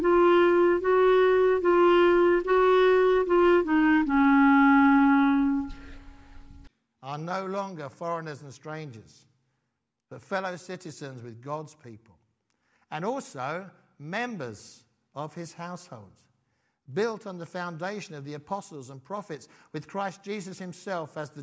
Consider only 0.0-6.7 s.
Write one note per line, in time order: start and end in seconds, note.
0.00 0.80 F4
0.80 1.61 F#4
1.61 2.42 F4
2.44 3.25 F#4
3.26 3.63 F4
3.63 4.04 D#4
4.05 5.67 C#4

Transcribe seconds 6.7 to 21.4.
are no longer foreigners and strangers, but fellow citizens with God's people, and also members of his household, built on the foundation of the apostles and prophets, with Christ Jesus himself as the